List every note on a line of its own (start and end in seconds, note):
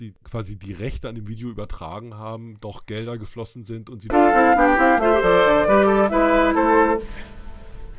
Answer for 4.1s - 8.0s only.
4.10 4.32 D4
4.10 4.32 F4
4.10 4.55 A4
4.10 4.66 F5
4.33 4.55 C4
4.33 4.54 E4
4.54 4.77 B3
4.54 4.75 D4
4.54 5.01 G4
4.66 4.77 G5
4.75 4.97 C4
4.75 4.97 E4
4.75 5.00 F5
4.97 5.19 A3
4.97 5.12 F4
4.97 5.67 C5
4.97 5.22 E5
5.13 5.20 G4
5.20 5.44 F3
5.20 5.64 A4
5.20 6.08 D5
5.44 5.66 D3
5.67 6.11 G3
5.67 6.09 G4
5.67 5.86 B4
5.86 6.08 A4
6.08 6.54 G#3
6.08 6.97 E4
6.08 6.54 B4
6.08 6.52 E5
6.54 6.99 A3
6.54 6.98 A4
6.54 6.99 C5